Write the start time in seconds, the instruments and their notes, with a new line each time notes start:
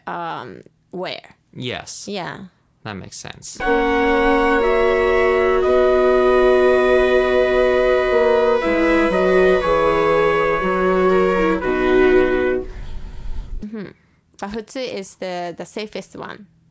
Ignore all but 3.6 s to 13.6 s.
3.60 bassoon A#3, viola C#4 C#5, trumpet F#5
4.60 viola F#4, trumpet E5
5.61 bassoon B3, viola B4, trumpet D#5
8.10 bassoon A#3
8.60 bassoon G#3, viola E4, trumpet E5
9.09 bassoon F#3, viola F#4, trumpet D#5
9.60 bassoon E3, viola G#4, trumpet C#5
10.60 bassoon F#3, viola F#4
11.09 viola A#4
11.37 viola E4
11.59 bassoon B2, viola D#4 F#4, trumpet B4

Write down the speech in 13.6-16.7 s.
but futsu is the the safest one.